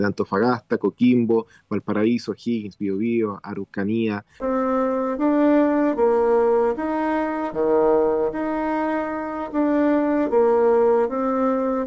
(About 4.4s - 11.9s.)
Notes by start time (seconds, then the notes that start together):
4.40 C4
5.17 D4
5.96 A#3
6.76 D#4
7.53 D#3
8.32 D#4
9.52 D4
10.30 A#3
11.08 C4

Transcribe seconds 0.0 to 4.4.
de Antofagasta, Coquimbo, Valparaíso, Higgins, Biobío, Araucanía,